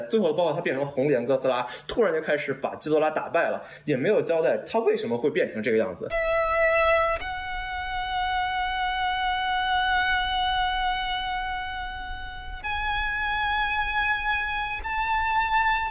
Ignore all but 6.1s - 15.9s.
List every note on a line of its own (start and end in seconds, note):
6.10 7.19 E5
7.20 12.63 F#5
12.63 14.81 G#5
14.83 15.91 A5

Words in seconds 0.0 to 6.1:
最后包括它变成红莲哥斯拉，突然就开始把基多拉打败了，也没有交代它为什么会变成这个样子。